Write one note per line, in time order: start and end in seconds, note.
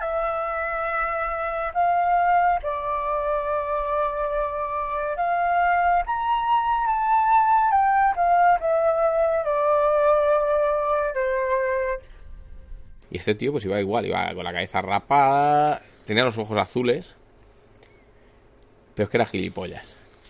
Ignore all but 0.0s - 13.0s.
0.00 1.71 E5
1.73 2.59 F5
2.62 5.16 D5
5.16 6.02 F5
6.06 6.86 A#5
6.86 7.71 A5
7.71 8.14 G5
8.15 8.58 F5
8.59 9.44 E5
9.44 11.14 D5
11.14 12.00 C5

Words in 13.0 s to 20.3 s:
Y este tío pues iba igual, iba con la cabeza rapada, tenía los ojos azules, pero es que era gilipollas.